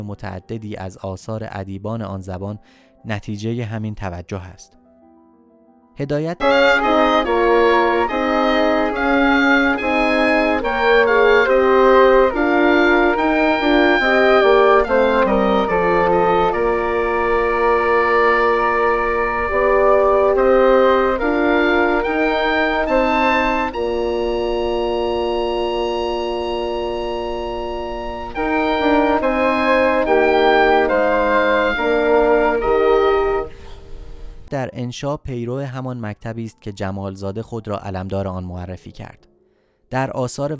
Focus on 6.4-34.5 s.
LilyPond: <<
  \new Staff \with { instrumentName = "oboe" } { \time 4/4 \tempo 4 = 71 f''8 dis''8 cis''4 dis''4 f''4 | gis''4 g''8 f''8 dis''4 f''4 | g''2 f''8 dis''8 d''8 dis''8 | d''1~ |
d''8 dis''4 f''4 g''4 a''8~ | a''8 ais''2.~ ais''8~ | ais''2 g''4 gis''4 | g''4 f''2 dis''4 | }
  \new Staff \with { instrumentName = "flute" } { \time 4/4 gis'4 ais'4 gis'2~ | gis'4 cis''4 c''4 ais'4~ | ais'4 dis''8 d''8 c''8 ais'8 a'4 | ais'2.~ ais'8 d''8~ |
d''8 c''4 ais'2 c''8~ | c''8 d''2.~ d''8~ | d''2 ais'4 c''4 | g'4 c''4 ais'2 | }
  \new Staff \with { instrumentName = "horn" } { \time 4/4 cis'8 dis'8 f'4 dis'4 cis'4 | dis'4 ais'8 gis'8 g'4 f'4 | dis'8 f'8 g'4 c'4 f'4~ | f'2.~ f'8 g'8~ |
g'4. f'4 dis'4.~ | dis'8 f'2.~ f'8~ | f'2 dis'2~ | dis'2 d'4 g'4 | }
  \new Staff \with { instrumentName = "bassoon" } { \time 4/4 cis'8 c'8 ais4 c'4 cis'4 | c'4 ais4 c'4 d'4 | dis'8 d'8 c'8 ais8 a8 g8 f4 | ais2.~ ais8 b8~ |
b8 c'4 d'4 dis'4 c'8~ | c'8 ais2.~ ais8~ | ais2 dis'8 d'8 c'4 | ais4 gis4 ais4 dis4 | }
>>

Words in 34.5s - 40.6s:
در انشا پیرو همان مکتبی است که جمالزاده خود را علمدار آن معرفی کرد. در آثار